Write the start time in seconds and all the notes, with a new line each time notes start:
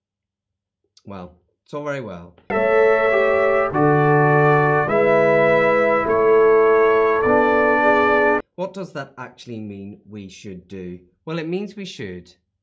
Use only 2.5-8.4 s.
2.50 A3 A4 C#5 E5
3.11 G4
3.71 D3 F#4 A4 D5
4.86 G#3 E4 B4 E5
6.06 A3 A4 C#5
7.22 B3 D4 D5
7.81 G#4